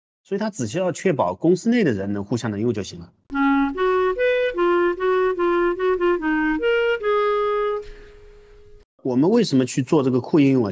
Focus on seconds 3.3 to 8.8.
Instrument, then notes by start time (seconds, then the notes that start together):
clarinet
3.30 C#4
3.74 F#4
4.16 B4
4.54 F4
4.96 F#4
5.35 F4
5.76 F#4
5.97 F4
6.18 D#4
6.59 A#4
7.00 G#4